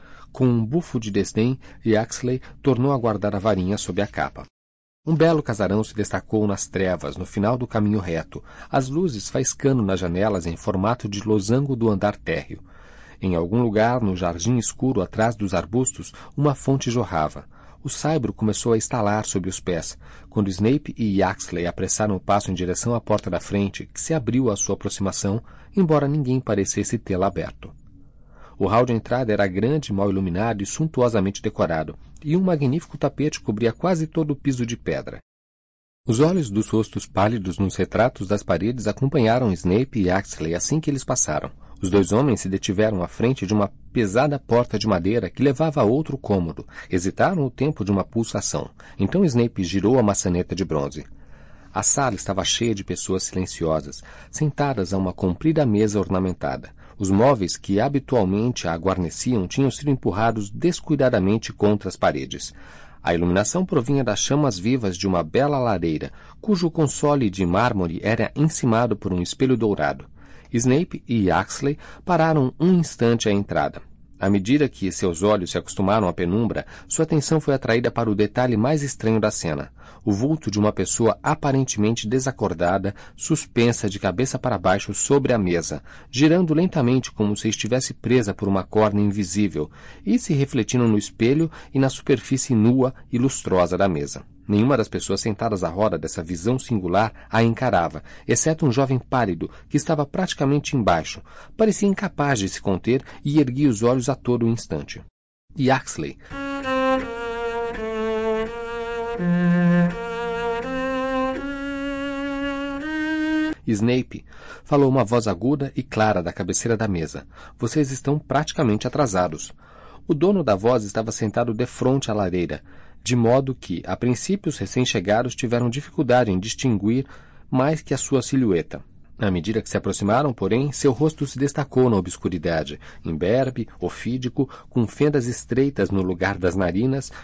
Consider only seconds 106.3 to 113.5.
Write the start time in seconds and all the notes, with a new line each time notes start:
106.32 C#4
106.64 C4
107.02 A#3
107.76 A3
108.47 A#3
109.18 F3
109.91 A#3
110.63 C4
111.37 C#4
112.81 D#4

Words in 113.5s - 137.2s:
Snape, falou uma voz aguda e clara da cabeceira da mesa. Vocês estão praticamente atrasados. O dono da voz estava sentado defronte à lareira, de modo que, a princípio, os recém-chegados tiveram dificuldade em distinguir mais que a sua silhueta. À medida que se aproximaram, porém, seu rosto se destacou na obscuridade, imberbe, ofídico, com fendas estreitas no lugar das narinas